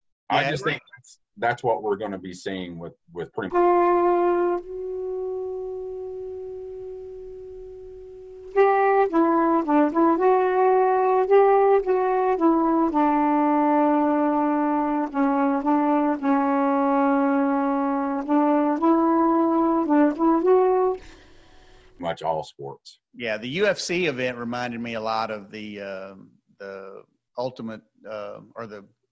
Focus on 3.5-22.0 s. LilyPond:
\new Staff \with { instrumentName = "saxophone" } { \time 4/4 \tempo 4 = 110 f'2 fis'2~ | fis'1~ | fis'4~ fis'16 g'4 e'4 d'8 e'16~ | e'16 fis'2 g'4 fis'8.~ |
fis'16 e'4 d'2~ d'8.~ | d'4~ d'16 cis'4 d'4 cis'8.~ | cis'2. d'4 | e'2 d'8 e'8 fis'4 | }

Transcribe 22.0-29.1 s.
much all sports. Yeah, the UFC event reminded me a lot of the um, the Ultimate uh, or the